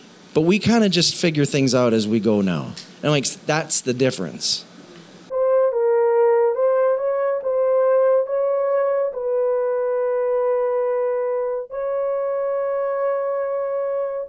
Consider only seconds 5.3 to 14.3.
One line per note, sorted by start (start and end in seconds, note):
5.30 5.72 C5
5.72 6.54 A#4
6.54 6.97 C5
6.98 7.40 C#5
7.42 8.26 C5
8.26 9.12 C#5
9.13 11.70 B4
11.70 14.27 C#5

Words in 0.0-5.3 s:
but we kind of just figure things out as we go now. And like, that's the difference.